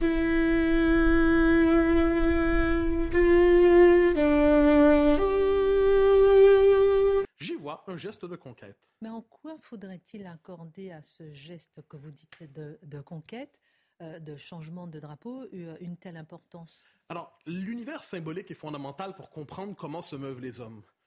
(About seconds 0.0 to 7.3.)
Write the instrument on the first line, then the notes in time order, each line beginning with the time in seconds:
viola
0.00 E4
3.12 F4
4.15 D4
5.18 G4